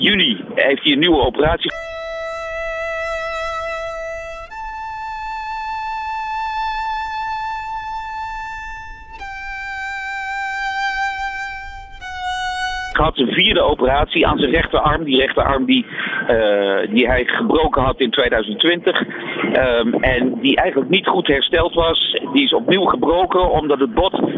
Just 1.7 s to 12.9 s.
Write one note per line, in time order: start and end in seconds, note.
1.70 4.50 E5
4.50 9.18 A5
9.18 12.00 G5
12.00 12.94 F#5